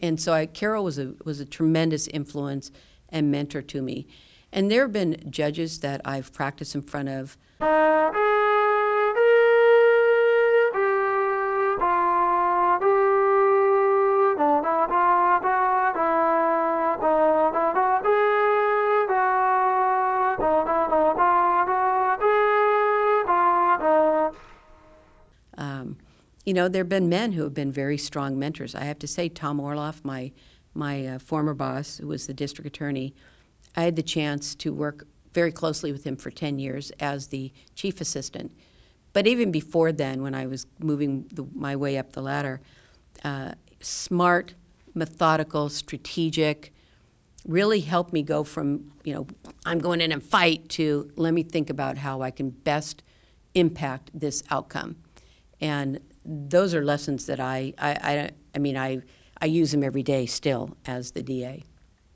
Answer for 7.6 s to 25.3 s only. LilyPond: \new Staff \with { instrumentName = "trombone" } { \time 4/4 \tempo 4 = 115 dis'4 gis'2 ais'4~ | ais'2 g'2 | f'2 g'2~ | g'4 d'8 e'8 f'4 fis'4 |
e'2 dis'4 e'8 fis'8 | gis'2 fis'2~ | fis'8 dis'8 e'8 dis'8 f'4 fis'4 | gis'2 f'4 dis'4 | }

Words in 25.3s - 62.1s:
Um, you know, there have been men who have been very strong mentors. I have to say, Tom Orloff, my my uh, former boss, who was the district attorney, I had the chance to work very closely with him for 10 years as the chief assistant. But even before then, when I was moving the, my way up the ladder, uh, smart, methodical, strategic, really helped me go from, you know, I'm going in and fight to let me think about how I can best impact this outcome. And those are lessons that I, I, I, I mean, I, I use them every day still as the DA.